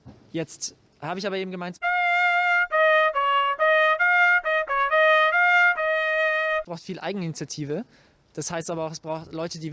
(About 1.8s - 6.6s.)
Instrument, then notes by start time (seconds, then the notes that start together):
trumpet
1.82 F5
2.70 D#5
3.13 C#5
3.58 D#5
3.99 F5
4.44 D#5
4.68 C#5
4.90 D#5
5.32 F5
5.76 D#5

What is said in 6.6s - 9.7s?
braucht viel Eigeninitiative. Das heißt aber auch, es braucht Leute, die